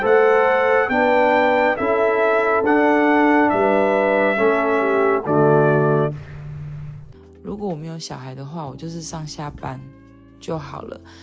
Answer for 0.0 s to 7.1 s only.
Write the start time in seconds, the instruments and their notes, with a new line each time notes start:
0.00 tuba A3, trombone A4, horn C5, trumpet F#5
0.89 tuba B3, trombone D4, horn B4, trumpet G5
1.76 tuba C#4, trombone E4, horn A4, trumpet E5
2.63 tuba D4, trombone D4, trumpet F#5
3.49 tuba G3, horn B4, trumpet E5
4.36 tuba A3, trombone C#4, horn A4
4.78 horn G4
5.25 tuba D3, trombone A3, horn F#4, trumpet D5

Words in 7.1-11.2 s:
如果我没有小孩的话，我就是上下班就好了，